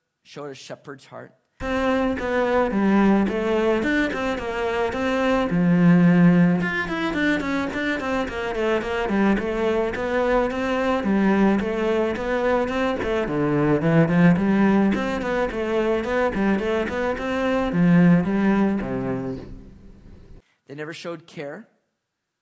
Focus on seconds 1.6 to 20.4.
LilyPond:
\new Staff \with { instrumentName = "cello" } { \time 4/4 \tempo 4 = 108 c'4 b4 g4 a4 | d'8 c'8 ais4 c'4 f4~ | f4 f'8 e'8 d'8 cis'8 d'8 c'8 | ais8 a8 ais8 g8 a4 b4 |
c'4 g4 a4 b4 | c'8 a8 d4 e8 f8 g4 | c'8 b8 a4 b8 g8 a8 b8 | c'4 f4 g4 c4 | }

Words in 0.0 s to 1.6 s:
showed a shepherd's heart.